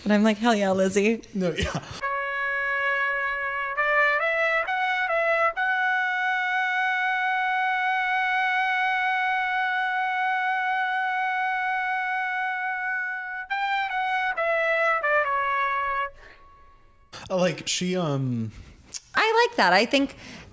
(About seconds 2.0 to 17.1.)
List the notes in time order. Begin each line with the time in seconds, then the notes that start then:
2.01 C#5
3.76 D5
4.19 E5
4.66 F#5
5.08 E5
5.55 F#5
13.49 G5
13.89 F#5
14.36 E5
15.02 D5
15.24 C#5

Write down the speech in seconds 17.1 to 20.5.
like she um I like that. I think